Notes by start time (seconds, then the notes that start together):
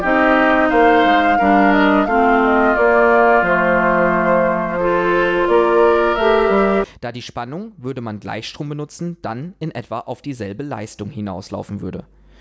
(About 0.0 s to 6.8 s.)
0.00 C4 D#4 G4 D#5
0.69 A#3 C5 F5
1.04 G#3
1.38 G3 D4 A#4
1.72 D#5
2.05 A3 C4 F4 F5
2.44 D#5
2.75 A#3 D5
3.42 F3 A3 C5
4.79 F4 A4
5.47 A#3 A#4 D5
6.15 A3 G4 E5
6.49 G3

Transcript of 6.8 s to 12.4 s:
da die Spannung, würde man Gleichstrom benutzen, dann in etwa auf dieselbe Leistung hinauslaufen würde.